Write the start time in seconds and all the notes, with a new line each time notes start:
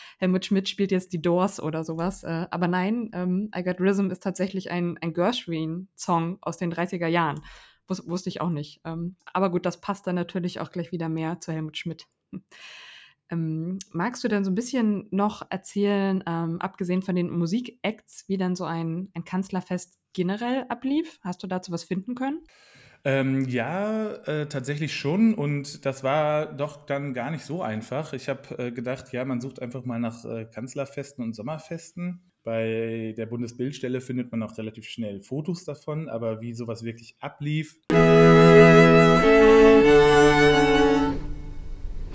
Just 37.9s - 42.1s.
37.90 E3 B3 G#4 E5
39.21 A3 C#4 A4
39.81 D3 D4 F#5
40.50 C#4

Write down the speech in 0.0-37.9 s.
Helmut Schmidt spielt jetzt die Doors oder sowas. Äh, aber nein, ähm, I Got Rhythm ist tatsächlich ein, ein Gershwin-Song aus den 30er Jahren. Wus wusste ich auch nicht. Aber gut, das passt dann natürlich auch gleich wieder mehr zu Helmut Schmidt. Ähm, magst du denn so ein bisschen noch erzählen, ähm, abgesehen von den Musikacts, wie dann so ein, ein Kanzlerfest generell ablief? Hast du dazu was finden können? Ähm, ja, äh, tatsächlich schon. Und das war doch dann gar nicht so einfach. Ich habe äh, gedacht, ja, man sucht einfach mal nach äh, Kanzlerfesten und Sommerfesten. Bei der Bundesbildstelle findet man auch relativ schnell Fotos davon, aber wie sowas wirklich ablief,